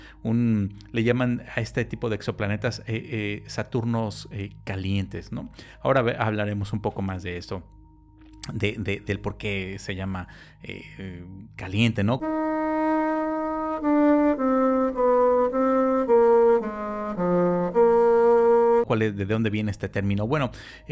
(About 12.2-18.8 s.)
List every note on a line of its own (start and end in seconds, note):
12.20 13.81 D#4
13.81 14.36 D4
14.36 14.92 C4
14.94 15.50 B3
15.51 16.06 C4
16.06 16.60 A#3
16.60 17.15 G#3
17.16 17.72 F3
17.73 18.84 A#3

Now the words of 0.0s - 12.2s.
un, le llaman a este tipo de exoplanetas eh, eh, Saturnos eh, calientes, ¿no? Ahora hablaremos un poco más de esto. De, del por qué se llama caliente, ¿no?